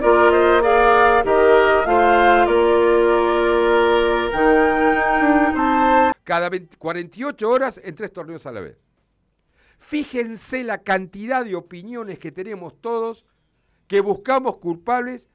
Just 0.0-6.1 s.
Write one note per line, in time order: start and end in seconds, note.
0.00 1.24 A#3
0.00 0.61 F4
0.00 0.32 A#4
0.00 0.31 D5
0.31 0.62 C5
0.31 0.61 D#5
0.61 1.22 G#4
0.61 1.23 D5
0.61 1.24 F5
1.23 1.85 D#3
1.23 1.84 G4
1.23 1.86 A#4
1.23 1.85 D#5
1.85 2.46 A3
1.85 4.30 F4
1.85 2.46 C5
1.85 2.45 F5
2.45 4.30 A#3
2.45 5.53 A#4
2.45 4.29 D5
4.32 4.93 D#3
4.32 6.12 D#4
4.32 5.54 G5
4.93 5.20 D#4
5.20 5.50 D4
5.54 6.12 C4
5.54 6.12 C5
5.54 6.12 A5